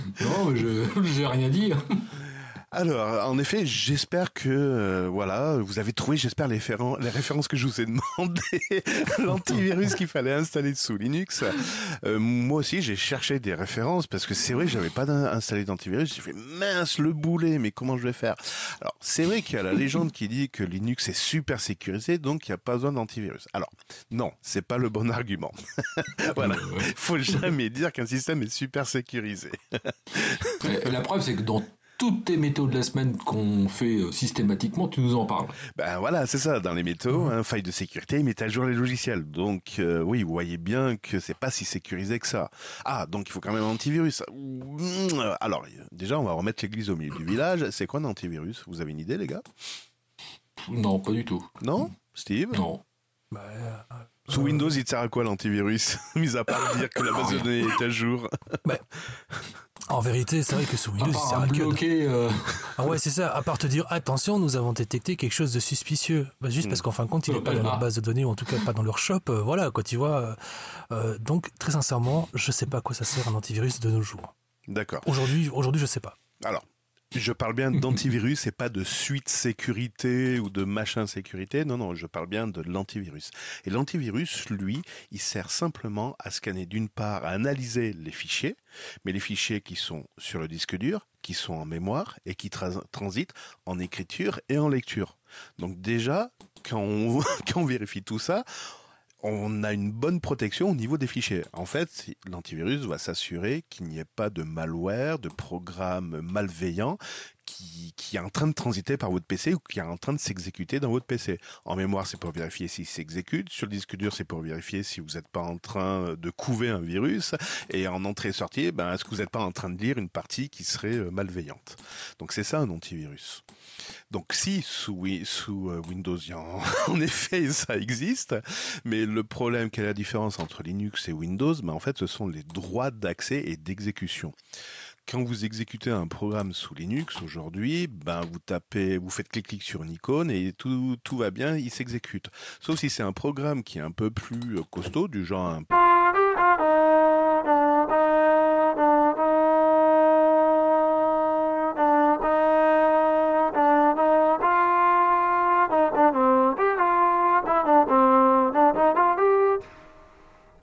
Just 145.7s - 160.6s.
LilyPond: \new Staff \with { instrumentName = "trombone" } { \time 4/4 \tempo 4 = 138 f'4 g'8 f'8 dis'2 | d'4 dis'2 d'4 | dis'1~ | dis'2 d'4 dis'4~ |
dis'2 d'4 dis'4 | f'2. dis'8 d'8 | c'4 g'8 f'4. e'8 d'8 | c'4. d'8 dis'8 f'8 g'4 | }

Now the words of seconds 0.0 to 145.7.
mais je j'ai rien à dire. Alors, en effet, j'espère que euh, voilà, vous avez trouvé, j'espère les, les, références que je vous ai demandé, l'antivirus qu'il fallait installer sous Linux. Euh, moi aussi, j'ai cherché des références parce que c'est vrai j'avais pas installé d'antivirus. J'ai fait mince le boulet, mais comment je vais faire? Alors, c'est vrai qu'il y a la légende qui dit que Linux est super sécurisé, donc il n'y a pas besoin d'antivirus. Alors, non, c'est pas le bon argument. voilà, faut jamais dire qu'un système est super sécurisé. la preuve, c'est que dans toutes tes métaux de la semaine qu'on fait euh, systématiquement, tu nous en parles. Ben voilà, c'est ça. Dans les métaux, un hein, faille de sécurité, ils mettent à jour les logiciels. Donc euh, oui, vous voyez bien que c'est pas si sécurisé que ça. Ah, donc il faut quand même un antivirus. Alors déjà, on va remettre l'église au milieu du village. C'est quoi un antivirus? Vous avez une idée, les gars? Non, pas du tout. Non, Steve? Non. Bah, euh, Sous Windows, il sert à quoi l'antivirus Mis à part dire que la base de données est à jour. Bah, en vérité, c'est vrai que sous Windows, il sert à bloquer. Euh... Ah ouais, c'est ça. À part te dire, attention, nous avons détecté quelque chose de suspicieux. Bah, juste parce hmm. qu'en fin de compte, il n'est pas dans leur base de données, ou en tout cas pas dans leur shop. Euh, voilà, quoi, tu vois. Euh, euh, donc, très sincèrement, je sais pas à quoi ça sert un antivirus de nos jours. D'accord. Aujourd'hui, aujourd'hui, je sais pas. Alors, je parle bien d'antivirus et pas de suite sécurité ou de machin sécurité. Non, non, je parle bien de l'antivirus. Et l'antivirus, lui, il sert simplement à scanner d'une part, à analyser les fichiers, mais les fichiers qui sont sur le disque dur, qui sont en mémoire et qui transitent en écriture et en lecture. Donc déjà, quand on, vérifie tout ça, on a une bonne protection au niveau des fichiers. En fait, l'antivirus va s'assurer qu'il n'y ait pas de malware, de programme malveillant qui, est en train de transiter par votre PC ou qui est en train de s'exécuter dans votre PC. En mémoire, c'est pour vérifier s'il s'exécute. Sur le disque dur, c'est pour vérifier si vous n'êtes pas en train de couver un virus. Et en entrée-sortie, ben, est-ce que vous n'êtes pas en train de lire une partie qui serait euh, malveillante? Donc c'est ça un antivirus. Donc si sous, sous euh, Windows, en, effet, ça existe, mais le problème, quelle est la différence entre Linux et Windows? Ben, En fait, ce sont les droits d'accès et d'exécution quand vous exécutez un programme sous Linux aujourd'hui, ben vous tapez, vous faites clic-clic sur une icône et tout, tout va bien, il s'exécute. Sauf si c'est un programme qui est un peu plus euh, costaud, du genre un